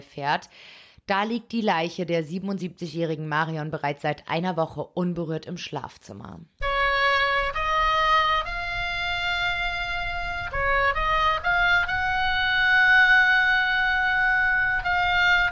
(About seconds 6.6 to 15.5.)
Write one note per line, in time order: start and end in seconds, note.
6.61 7.53 C#5
7.54 8.44 D#5
8.44 10.50 F5
10.52 10.94 C#5
10.94 11.40 D#5
11.43 11.87 F5
11.87 14.84 F#5
14.84 15.51 F5